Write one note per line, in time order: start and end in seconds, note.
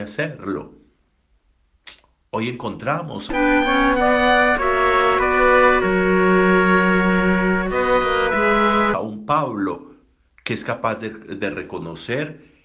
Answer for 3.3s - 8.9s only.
3.30 4.55 B3
3.30 3.64 D4
3.30 3.64 B4
3.30 3.95 G5
3.65 3.94 C#4
3.65 3.96 C#5
3.94 4.57 B3
3.94 4.57 D5
3.94 4.58 F#5
4.56 5.19 A#3
4.56 8.33 F#4
4.56 5.19 C#5
4.56 5.20 E5
5.19 5.81 B3
5.19 5.80 B4
5.19 5.82 D5
5.80 7.70 F#3
5.80 7.68 A#4
5.80 7.69 C#5
7.70 8.01 B3
7.70 8.94 B4
7.70 8.30 D#5
8.01 8.32 A#3
8.30 8.94 G#3
8.30 8.94 G#4
8.30 8.92 E5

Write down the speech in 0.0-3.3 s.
hacerlo. Hoy encontramos